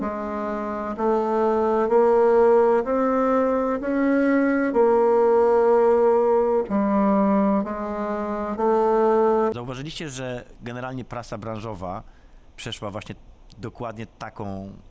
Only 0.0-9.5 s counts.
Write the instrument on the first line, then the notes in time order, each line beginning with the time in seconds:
bassoon
0.00 G#3
0.97 A3
1.88 A#3
2.84 C4
3.81 C#4
4.73 A#3
6.69 G3
7.64 G#3
8.56 A3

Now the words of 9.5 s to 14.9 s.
Zauważyliście, że generalnie prasa branżowa przeszła właśnie dokładnie taką